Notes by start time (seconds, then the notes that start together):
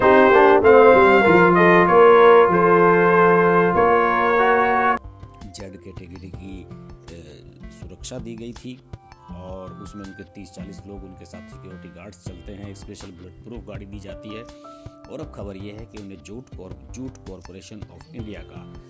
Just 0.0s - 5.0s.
0.00 C4 D#4 G4 C5
0.31 A#3 D4
0.61 A3 C4 C5 F5
0.93 G3
1.20 F3 F4 A#4
1.54 A4 D#5
1.87 A#3 A#4 C#5
2.48 F3 A4 C5
3.74 A#3 A#4 C#5
4.38 F#4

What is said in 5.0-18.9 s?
जेड कैटेगरी की सुरक्षा दी गई थी और उसमें उनके 30-40 लोग उनके साथ सिक्योरिटी गार्ड्स चलते हैं। स्पेशल बुलेट प्रूफ गाड़ी दी जाती है और अब खबर यह है कि उन्हें jute corp jute corporation of India का